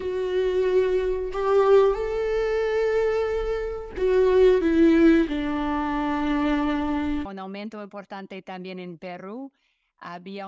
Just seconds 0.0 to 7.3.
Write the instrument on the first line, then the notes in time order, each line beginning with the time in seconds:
viola
0.00 F#4
1.32 G4
1.94 A4
3.97 F#4
4.61 E4
5.27 D4